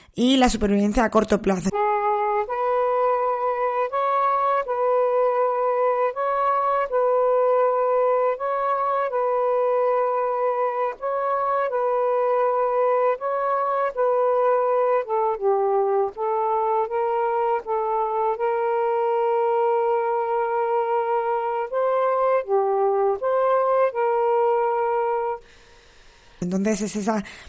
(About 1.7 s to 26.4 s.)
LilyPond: \new Staff \with { instrumentName = "saxophone" } { \time 4/4 \tempo 4 = 81 gis'4 b'2 cis''4 | b'2 cis''4 b'4~ | b'4 cis''4 b'2~ | b'8 cis''4 b'2 cis''8~ |
cis''8 b'4. a'8 g'4 a'8~ | a'8 ais'4 a'4 ais'4.~ | ais'2. c''4 | g'4 c''4 ais'2 | }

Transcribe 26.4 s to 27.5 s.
Entonces es esa,